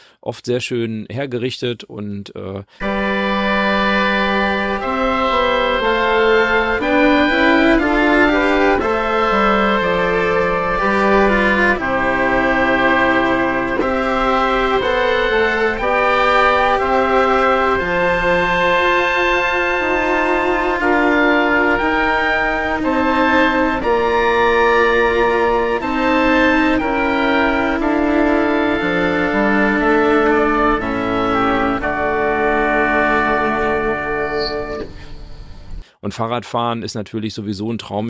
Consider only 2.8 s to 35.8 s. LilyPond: <<
  \new Staff \with { instrumentName = "oboe" } { \time 4/4 \tempo 4 = 60 d''2 e''4 f''4 | g''4 f''4 e''4 d''4~ | d''4 c''2 e''4 | fis''4 g''4 e''4 a''4~ |
a''2 f''4 g''4 | a''4 ais''2 a''4 | g''4 f''2 e''8 d''8 | e''4 d''2. | }
  \new Staff \with { instrumentName = "oboe" } { \time 4/4 b'2 c''2 | b'4 a'8 b'8 c''2 | b'4 g'2 c''4~ | c''4 d''4 c''2~ |
c''2 ais'2 | c''4 d''2 c''4 | ais'4 a'2.~ | a'8 g'8 fis'2. | }
  \new Staff \with { instrumentName = "cello" } { \time 4/4 g'2. a'4 | d'8 e'8 f'8 g'8 a'2 | g'8 f'8 e'2 g'4 | a'4 g'2 f'4~ |
f'2. dis'4~ | dis'4 f'2 dis'4 | e'2 d'2 | cis'4 a2. | }
  \new Staff \with { instrumentName = "bassoon" } { \time 4/4 g2 c'8 b8 a4 | b8 cis'8 d'4 a8 g8 f4 | g4 c2 c'4 | b8 a8 b4 c'4 f4 |
f'4 dis'4 d'4 dis'4 | c'4 ais2 c'4 | cis'4 d'4 f8 g8 a4 | a,4 d2. | }
>>